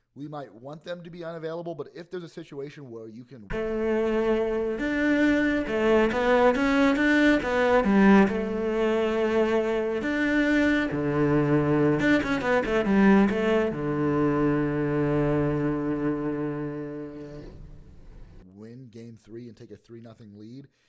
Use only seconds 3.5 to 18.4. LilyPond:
\new Staff \with { instrumentName = "cello" } { \time 4/4 \tempo 4 = 138 a2. d'4~ | d'4 a4 b4 cis'4 | d'4 b4 g4 a4~ | a2. d'4~ |
d'4 d2~ d8 d'8 | cis'8 b8 a8 g4 a4 d8~ | d1~ | d1 | }